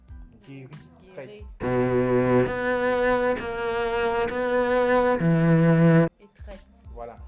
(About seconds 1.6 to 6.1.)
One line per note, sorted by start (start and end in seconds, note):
1.62 2.46 B2
2.46 3.35 B3
3.39 4.28 A#3
4.29 5.19 B3
5.19 6.08 E3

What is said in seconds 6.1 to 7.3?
Guérit et traite. Voilà.